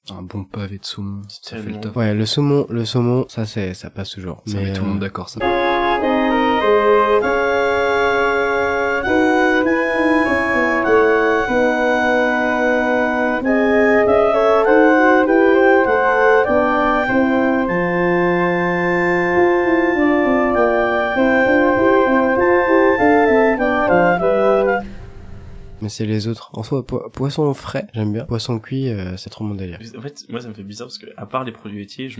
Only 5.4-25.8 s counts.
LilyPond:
<<
  \new Staff \with { instrumentName = "clarinet" } { \time 4/4 \tempo 4 = 99 cis''4 dis''2 f''4~ | f''2 fis''4 gis''4~ | gis''4 fis''2.~ | fis''4~ fis''16 gis''4 e''4 fis''8.~ |
fis''16 g''4 fis''4 g''4.~ g''16~ | g''16 a''2.~ a''8.~ | a''4 g''2. | a''2 g''8 f''8 e''8. f''16 | }
  \new Staff \with { instrumentName = "flute" } { \time 4/4 gis'4. ais'8 c''4 cis''4~ | cis''2 b'2 | cis''2 b'2~ | b'4~ b'16 dis''4. cis''8 c''8.~ |
c''16 b'8 c''4. d''4 c''8.~ | c''1 | d''2 c''2~ | c''4 f''8 e''8 d''8 c''8 b'4 | }
  \new Staff \with { instrumentName = "horn" } { \time 4/4 f'4 dis'4 gis'2~ | gis'2 fis'4 e'4~ | e'2 dis'2~ | dis'4~ dis'16 gis'4. a'4 fis'16~ |
fis'16 g'4 a'4 d'4 e'8.~ | e'16 f'2.~ f'8.~ | f'2 e'8 f'8 g'8 e'8 | f'8 g'8 a'4 d'4 g'4 | }
  \new Staff \with { instrumentName = "tuba" } { \time 4/4 cis'4 c'4 gis4 cis'4~ | cis'2 dis'4 e'8 dis'8 | cis'8 b8 a4 b2~ | b4~ b16 c'4 cis'4 dis'8.~ |
dis'16 e'4 a4 b4 c'8.~ | c'16 f2~ f8. f'8 e'8 | d'8 c'8 ais4 c'8 d'8 e'8 c'8 | f'8 e'8 d'8 c'8 b8 f8 g4 | }
>>